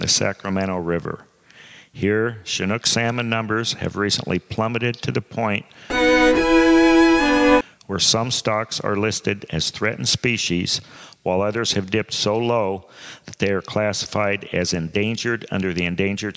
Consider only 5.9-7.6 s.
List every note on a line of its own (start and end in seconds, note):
5.90 6.33 B3
5.90 6.35 D#4
5.90 7.61 B4
5.90 6.33 F#5
6.35 7.19 E4
6.35 7.20 E4
6.35 7.61 G#5
7.19 7.61 B3
7.19 7.61 D4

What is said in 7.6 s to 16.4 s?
where some stocks are listed as threatened species, while others have dipped so low that they are classified as endangered under the Endangered